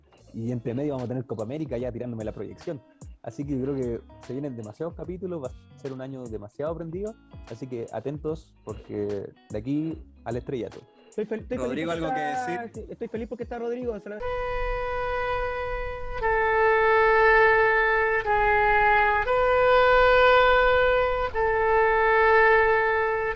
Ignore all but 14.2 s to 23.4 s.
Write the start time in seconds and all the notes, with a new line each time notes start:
14.20 B4
16.21 A4
18.24 G#4
19.26 B4
21.33 A4